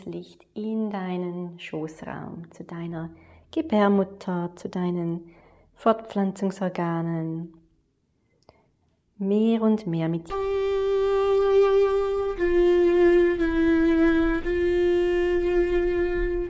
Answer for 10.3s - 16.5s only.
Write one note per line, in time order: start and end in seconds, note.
10.30 12.37 G4
12.37 13.38 F4
13.38 14.42 E4
14.43 16.50 F4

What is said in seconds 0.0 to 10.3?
Licht in deinen Schoßraum, zu deiner Gebärmutter, zu deinen Fortpflanzungsorganen. Mehr und mehr mit